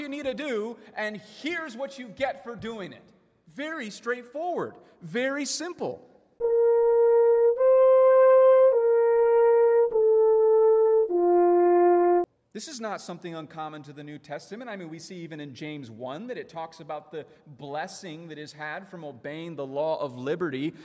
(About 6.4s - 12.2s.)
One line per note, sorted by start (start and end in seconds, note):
6.40 7.56 A#4
7.56 8.72 C5
8.72 9.90 A#4
9.91 11.08 A4
11.08 12.24 F4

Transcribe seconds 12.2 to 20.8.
This is not something uncommon to the New Testament. I mean, we see even in James 1 that it talks about the blessing that is had from obeying the law of liberty.